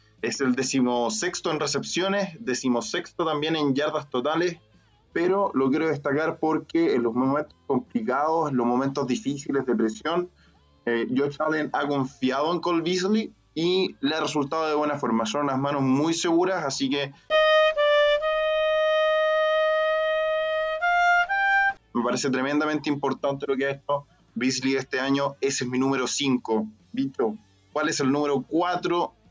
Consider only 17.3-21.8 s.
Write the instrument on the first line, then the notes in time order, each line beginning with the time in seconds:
clarinet
17.30 D#5
17.75 D5
18.20 D#5
20.80 F5
21.27 G5